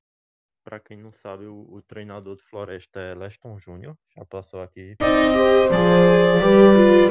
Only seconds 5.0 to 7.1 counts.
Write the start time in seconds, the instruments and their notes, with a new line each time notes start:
5.00 double bass C4, viola D#4, horn D5, clarinet D#5
5.34 viola G4, horn C5
5.69 double bass F3, viola G#4, clarinet D5
6.39 double bass G3, viola G4, horn B4
6.75 viola F4